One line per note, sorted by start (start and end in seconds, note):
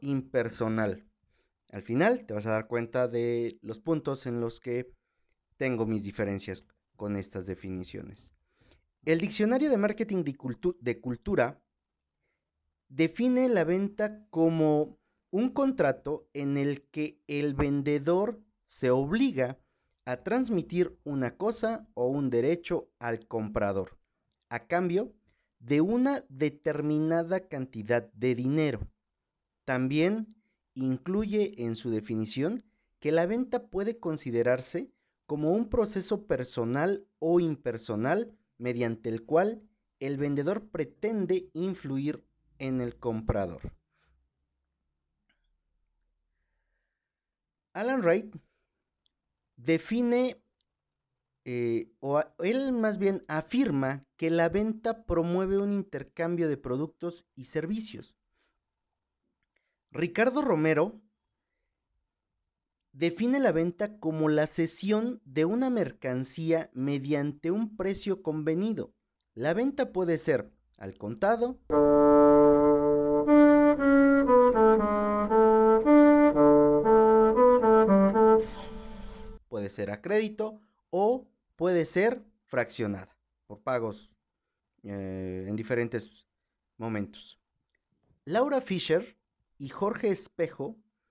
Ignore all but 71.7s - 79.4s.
71.70 73.24 D3
73.25 73.77 D4
73.77 74.25 C#4
74.25 74.51 B3
74.53 74.77 A3
74.77 75.28 G#3
75.28 75.79 A3
75.84 76.33 D4
76.33 76.82 D3
76.82 77.33 A3
77.33 77.59 B3
77.60 77.86 A3
77.86 78.12 G3
78.12 78.38 A3